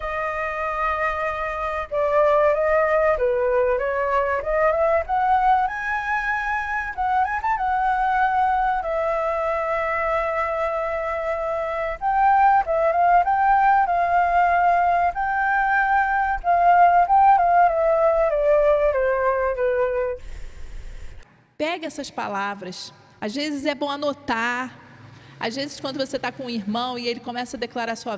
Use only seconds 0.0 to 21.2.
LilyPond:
\new Staff \with { instrumentName = "flute" } { \time 4/4 \tempo 4 = 95 dis''2. d''4 | dis''4 b'4 cis''4 dis''8 e''8 | fis''4 gis''2 fis''8 gis''16 a''16 | fis''2 e''2~ |
e''2. g''4 | e''8 f''8 g''4 f''2 | g''2 f''4 g''8 f''8 | e''4 d''4 c''4 b'4 | }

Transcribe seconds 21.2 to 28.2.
pegue essas palavras às vezes é bom anotar. Às vezes, quando você está com um irmão e ele começa a declarar a sua